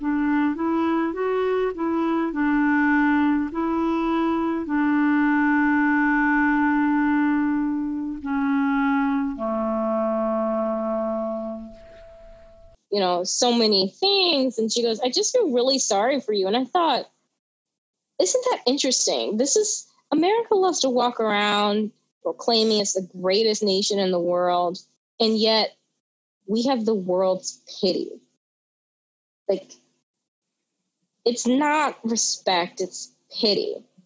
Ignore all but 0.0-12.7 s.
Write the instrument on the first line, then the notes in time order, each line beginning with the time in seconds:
clarinet
0.00 D4
0.55 E4
1.13 F#4
1.74 E4
2.32 D4
3.51 E4
4.65 D4
8.21 C#4
9.35 A3